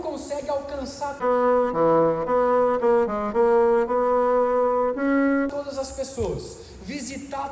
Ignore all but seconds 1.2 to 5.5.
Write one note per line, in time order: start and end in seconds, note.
1.20 1.72 B3
1.72 2.25 E3
2.25 2.79 B3
2.80 3.06 A#3
3.06 3.33 G#3
3.33 3.86 A#3
3.86 4.94 B3
4.95 5.48 C#4